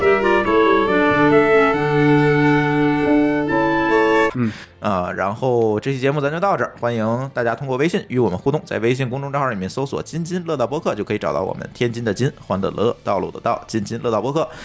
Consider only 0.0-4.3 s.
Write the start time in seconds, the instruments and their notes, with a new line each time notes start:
0.00 tuba G3, clarinet G4, violin A#4, trumpet E5
0.21 clarinet F4, trumpet D5
0.43 tuba A3, clarinet E4, violin A4, trumpet C#5
0.65 tuba G3
0.87 tuba F#3, clarinet D4, trumpet D5
1.10 tuba D3
1.29 tuba A3, trumpet E5
1.51 clarinet C#4
1.72 tuba D3, clarinet D4, trumpet F#5
3.05 tuba D4
3.46 tuba C#4, clarinet E4, trumpet A5
3.88 tuba A3, violin C#5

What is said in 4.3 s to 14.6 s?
嗯，啊，然后这期节目咱就到这儿，欢迎大家通过微信与我们互动，在微信公众账号里面搜索“津津乐道播客”就可以找到我们。天津的津，欢乐的乐，道路的道，津津乐道播客。